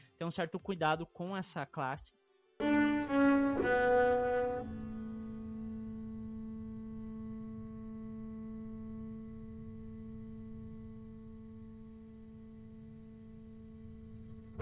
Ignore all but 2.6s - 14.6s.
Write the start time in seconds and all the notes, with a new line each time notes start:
2.60 D4
3.07 C#4
3.62 B3
4.60 A3